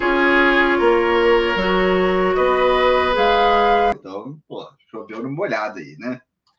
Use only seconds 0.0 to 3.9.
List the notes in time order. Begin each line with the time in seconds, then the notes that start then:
0.00 C#4 F4 G#4 C#5
0.78 A#3 A#4
1.55 F#3 F#4
2.34 B3 B4 D#5
3.12 G#3 G#4 F5